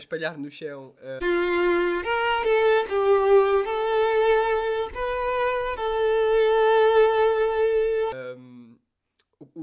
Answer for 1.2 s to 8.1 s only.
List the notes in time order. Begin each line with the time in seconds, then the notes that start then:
1.20 F4
2.03 A#4
2.44 A4
2.89 G4
3.65 A4
4.94 B4
5.76 A4